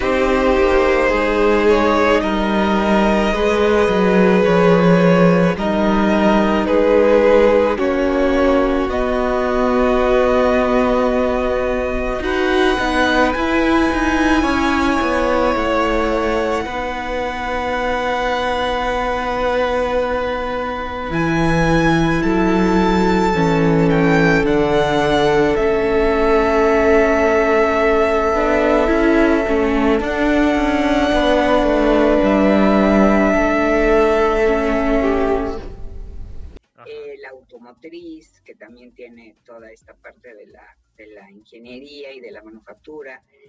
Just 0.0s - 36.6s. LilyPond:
<<
  \new Staff \with { instrumentName = "violin" } { \time 4/4 \tempo 4 = 54 c''4. cis''8 dis''2 | cis''4 dis''4 b'4 cis''4 | dis''2. fis''4 | gis''2 fis''2~ |
fis''2. gis''4 | a''4. g''8 fis''4 e''4~ | e''2. fis''4~ | fis''4 e''2. | }
  \new Staff \with { instrumentName = "violin" } { \time 4/4 g'4 gis'4 ais'4 b'4~ | b'4 ais'4 gis'4 fis'4~ | fis'2. b'4~ | b'4 cis''2 b'4~ |
b'1 | a'1~ | a'1 | b'2 a'4. g'8 | }
  \new Staff \with { instrumentName = "viola" } { \time 4/4 dis'2. gis'4~ | gis'4 dis'2 cis'4 | b2. fis'8 dis'8 | e'2. dis'4~ |
dis'2. e'4~ | e'4 cis'4 d'4 cis'4~ | cis'4. d'8 e'8 cis'8 d'4~ | d'2. cis'4 | }
  \new Staff \with { instrumentName = "cello" } { \time 4/4 c'8 ais8 gis4 g4 gis8 fis8 | f4 g4 gis4 ais4 | b2. dis'8 b8 | e'8 dis'8 cis'8 b8 a4 b4~ |
b2. e4 | fis4 e4 d4 a4~ | a4. b8 cis'8 a8 d'8 cis'8 | b8 a8 g4 a2 | }
>>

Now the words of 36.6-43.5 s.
eh, la automotriz, que también tiene toda esta parte de la, de la ingeniería y de la manufactura,